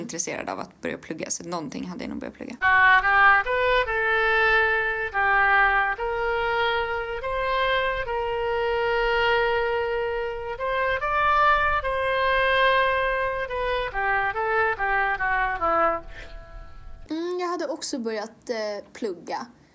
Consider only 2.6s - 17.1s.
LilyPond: \new Staff \with { instrumentName = "oboe" } { \time 4/4 \tempo 4 = 143 fis'4 g'4 b'4 a'4~ | a'2 g'2 | ais'2. c''4~ | c''4 ais'2.~ |
ais'2. c''4 | d''2 c''2~ | c''2 b'4 g'4 | a'4 g'4 fis'4 e'4 | }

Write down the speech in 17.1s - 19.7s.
Mm, jag hade också börjat eh, plugga.